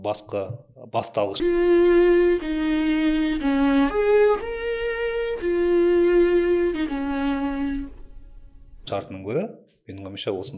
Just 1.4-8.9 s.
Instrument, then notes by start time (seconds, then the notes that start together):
viola
1.40 F4
2.41 D#4
3.40 C#4
3.90 G#4
4.40 A#4
5.41 F4
6.74 D#4
6.88 C#4